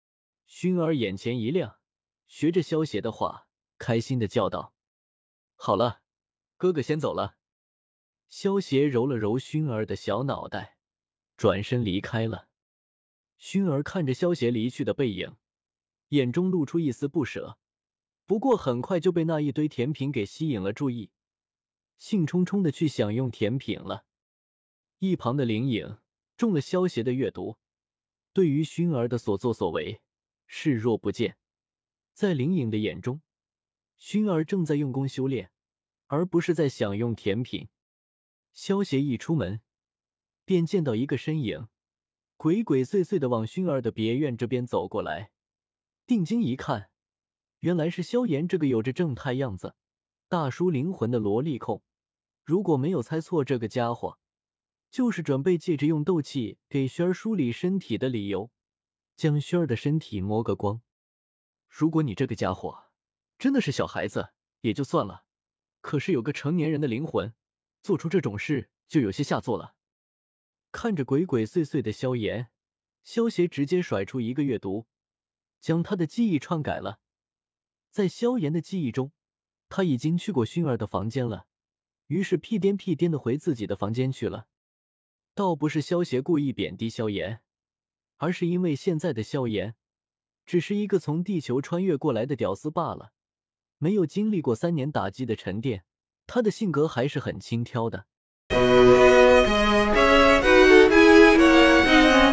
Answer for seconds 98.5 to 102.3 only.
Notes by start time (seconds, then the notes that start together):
98.50 B2 F#4 B4 D#5
98.95 B3
99.43 G#3 G#4 D#5
99.94 C#4 C#5 E5
100.41 D#4 F#4 B4 F#5
100.68 A4
100.89 E4 G#4 G#5
101.35 A#3 C#5 F#5
101.84 C4 D#4 D#5
102.10 C#4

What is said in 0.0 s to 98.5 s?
熏儿眼前一亮，学着萧邪的话，开心的叫道：“好了，哥哥先走了。”萧邪揉了揉熏儿的小脑袋，转身离开了。熏儿看着萧邪离去的背影，眼中露出一丝不舍，不过很快就被那一堆甜品给吸引了注意。兴冲冲的去享用甜品了。一旁的灵影中了萧邪的阅读，对于薰儿的所作所为视若不见。在灵影的眼中，薰儿正在用功修炼，而不是在享用甜品。萧邪一出门，便见到一个身影，鬼鬼祟祟的往薰儿的别院这边走过来。定睛一看，原来是萧炎这个有着正太样子。大叔灵魂的萝莉控，如果没有猜错，这个家伙就是准备借着用斗气给轩儿梳理身体的理由，将轩儿的身体摸个光。如果你这个家伙真的是小孩子，也就算了，可是有个成年人的灵魂，做出这种事就有些下作了。看着鬼鬼祟祟的萧炎，萧协直接甩出一个阅读，将他的记忆篡改了。在萧炎的记忆中，他已经去过薰儿的房间了，于是屁颠屁颠的回自己的房间去了。倒不是萧协故意贬低萧炎，而是因为现在的萧炎只是一个从地球穿越过来的屌丝罢了，没有经历过三年打击的沉淀，他的性格还是很轻佻的。